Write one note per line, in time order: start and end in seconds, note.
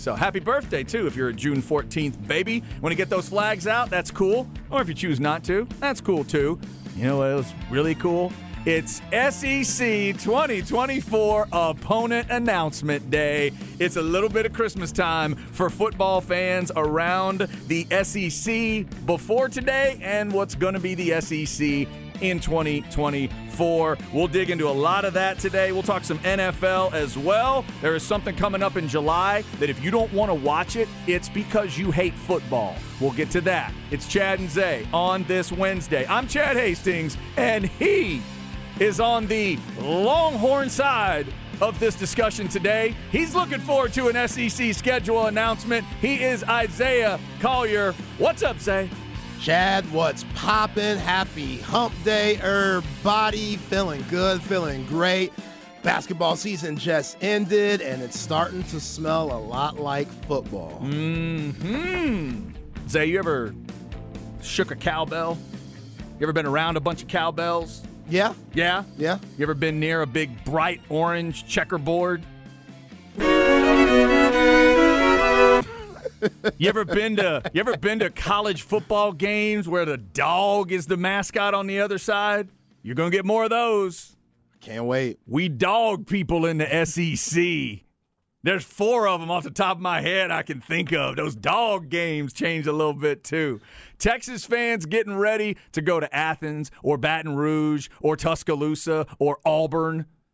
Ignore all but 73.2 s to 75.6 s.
73.20 73.87 A#3
73.20 73.42 D#4
73.20 74.31 F#4
73.20 73.63 C#5
73.46 73.88 C#4
73.63 73.74 D#5
73.75 73.85 E5
73.85 74.09 B3
73.85 74.75 B3
73.85 74.07 D#5
74.09 74.31 C#4
74.09 74.31 E5
74.31 74.73 D#4
74.31 74.97 B4
74.31 74.76 F#5
74.73 75.19 C#4
74.73 74.95 E4
74.73 75.61 E5
74.98 75.19 F#4
74.98 75.16 A#4
75.16 75.61 B3
75.16 75.61 G4
75.16 75.60 B4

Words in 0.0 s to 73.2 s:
So happy birthday, too, if you're a June 14th baby. Want to get those flags out? That's cool. Or if you choose not to, that's cool, too. You know what was really cool? It's SEC 2024 Opponent Announcement Day. It's a little bit of Christmas time for football fans around the SEC before today and what's going to be the SEC in 2024. We'll dig into a lot of that today. We'll talk some NFL as well. There is something coming up in July that if you don't want to watch it, it's because you hate football. We'll get to that. It's Chad and Zay on this Wednesday. I'm Chad Hastings, and he is on the Longhorn side of this discussion today. He's looking forward to an SEC schedule announcement. He is Isaiah Collier. What's up, Zay? Chad, what's poppin'? Happy hump day, everybody. Feeling good, feeling great. Basketball season just ended, and it's starting to smell a lot like football. Hmm. Zay, you ever shook a cowbell? You ever been around a bunch of cowbells? Yeah, Yeah? yeah. You ever been near a big bright orange checkerboard?